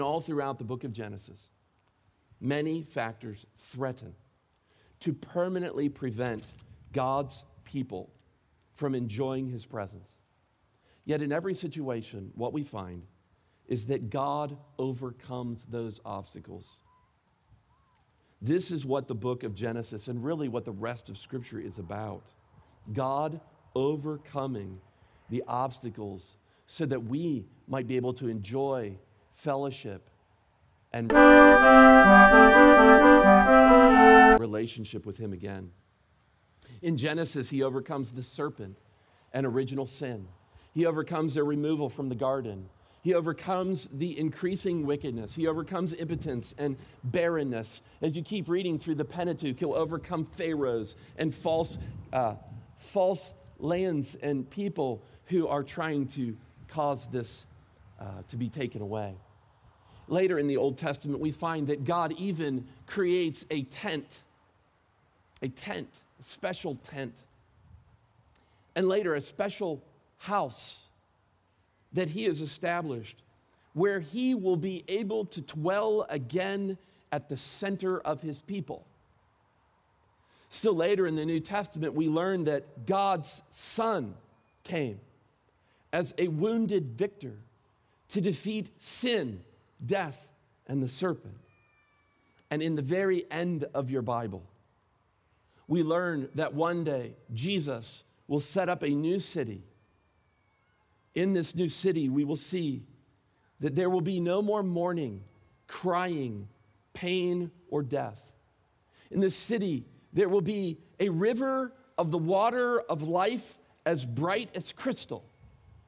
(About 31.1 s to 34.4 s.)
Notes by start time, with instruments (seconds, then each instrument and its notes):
31.10 bassoon B3, clarinet D4, oboe G4, flute D5
31.57 clarinet C4, bassoon C4, flute E5
32.03 bassoon G3, clarinet B3, flute D5
32.29 bassoon A3, clarinet C4
32.52 bassoon B3, clarinet D4
32.75 bassoon A3, clarinet C4
32.97 bassoon B3, clarinet D4
33.22 bassoon G3, clarinet B3
33.44 bassoon C4, clarinet C4, flute E5
33.67 bassoon B3
33.88 bassoon A3, oboe A4, flute F#5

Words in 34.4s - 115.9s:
relationship with Him again. In Genesis, he overcomes the serpent and original sin. He overcomes their removal from the garden. He overcomes the increasing wickedness. He overcomes impotence and barrenness. As you keep reading through the Pentateuch, he'll overcome pharaohs and false, uh, false lands and people who are trying to cause this uh, to be taken away. Later in the Old Testament, we find that God even creates a tent, a tent a special tent, and later a special house that he has established where he will be able to dwell again at the center of his people. Still later in the New Testament, we learn that God's Son came as a wounded victor to defeat sin, death, and the serpent. And in the very end of your Bible, we learn that one day Jesus will set up a new city. In this new city, we will see that there will be no more mourning, crying, pain, or death. In this city, there will be a river of the water of life as bright as crystal.